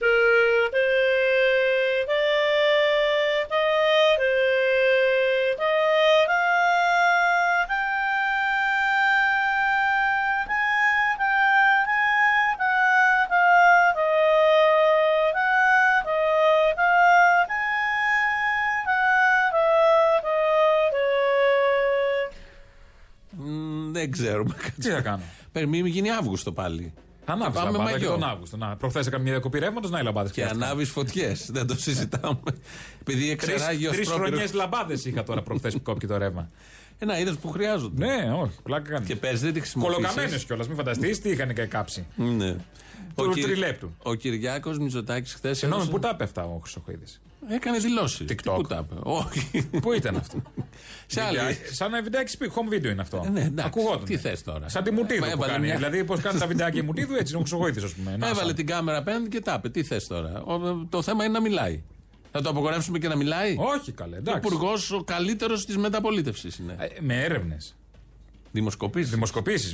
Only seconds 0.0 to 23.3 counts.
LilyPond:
\new Staff \with { instrumentName = "clarinet" } { \time 4/4 \tempo 4 = 86 ais'4 c''2 d''4~ | d''4 dis''4 c''2 | dis''4 f''2 g''4~ | g''2. gis''4 |
g''4 gis''4 fis''4 f''4 | dis''2 fis''4 dis''4 | f''4 gis''2 fis''4 | e''4 dis''4 cis''2 | }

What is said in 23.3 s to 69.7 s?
Μ, Δεν ξέρουμε. Τι θα κάνω; Περιμένει μην γίνει Αύγουστο πάλι. Θα ανάβει πάμε λαμπάδα και μαγιό. τον Αύγουστο. Να, προχθές έκανα μια διακοπή ρεύματος, να οι λαμπάδες. Και ανάβεις φωτιές. δεν το συζητάμε. Επειδή εξεράγει ο Τρεις Στρόπυρος- χρονιές λαμπάδες είχα τώρα προχθές που κόπηκε το ρεύμα. Ένα είδος που χρειάζονται. Ναι, όχι, πλάκα κάνεις. Και πέρσι δεν τη χρησιμοποίησε. Κολοκαμένες κιόλας, μην φανταστείς τι είχαν και κάψει. Ναι. Του Κυρ- τριλέπτου. Ο Κυριάκος Μητσοτάκης χθες. Συγγνώμη, πού τα πέφτα ο Χρυσοχοίδης; Έκανε δηλώσεις. TikTok. Πού τα είπε. Όχι. Πού ήταν αυτό; Σε άλλη. Βιντεάκι- Σαν ένα βιντεάκι σπίτι, home video είναι αυτό. Ε, ναι, εντάξει. Ακουγόταν. Τι θες τώρα; Σαν τη Μουτίδου που Έβαλε κάνει. μια- Δηλαδή, πώς κάνει τα βιντεάκια η Μουτίδου, έτσι είναι ο Χρυσοχοίδης, ας πούμε. Να, Έβαλε σαν. την κάμερα απέναντι και τα είπε. Τι θες τώρα; Ο- το θέμα είναι να μιλάει. Θα το απογορεύσουμε και να μιλάει; Όχι καλέ, Ο εντάξει. υπουργός ο καλύτερος της μεταπολίτευσης είναι. Ε, Με έρευνες. Δημοσκοπήσεις. Δημοσκοπήσεις.